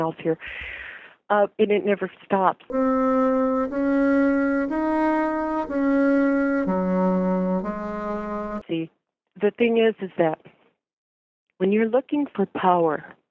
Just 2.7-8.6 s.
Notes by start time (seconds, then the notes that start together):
2.70 C4
3.69 C#4
4.69 D#4
5.68 C#4
6.66 F#3
7.62 G#3